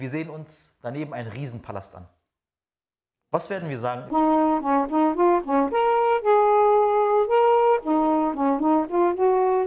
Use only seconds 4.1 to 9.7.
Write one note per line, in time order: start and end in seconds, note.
4.10 4.60 D#4
4.60 4.87 C#4
4.89 5.14 D#4
5.14 5.41 F4
5.43 5.70 C#4
5.71 6.21 A#4
6.21 7.27 G#4
7.27 7.80 A#4
7.82 8.34 D#4
8.34 8.59 C#4
8.59 8.86 D#4
8.88 9.14 F4
9.14 9.66 F#4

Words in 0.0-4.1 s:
wir sehen uns daneben einen Riesenpalast an. Was werden wir sagen